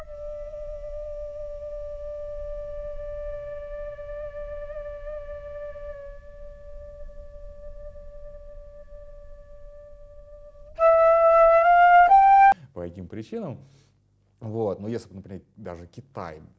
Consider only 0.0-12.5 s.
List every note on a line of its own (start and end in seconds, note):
0.00 10.75 D5
10.78 11.63 E5
11.63 12.08 F5
12.08 12.52 G5